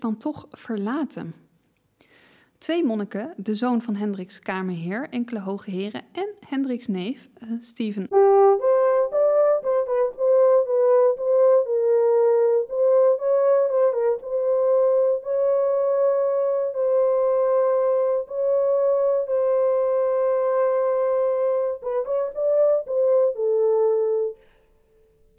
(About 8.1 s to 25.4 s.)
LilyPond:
\new Staff \with { instrumentName = "horn" } { \time 4/4 \tempo 4 = 118 g'4 c''4 d''4 c''8 b'8 | c''4 b'4 c''4 ais'4~ | ais'4 c''4 cis''4 c''8 ais'8 | c''2 cis''2~ |
cis''4 c''2. | cis''2 c''2~ | c''2. b'8 cis''8 | d''4 c''4 a'2 | }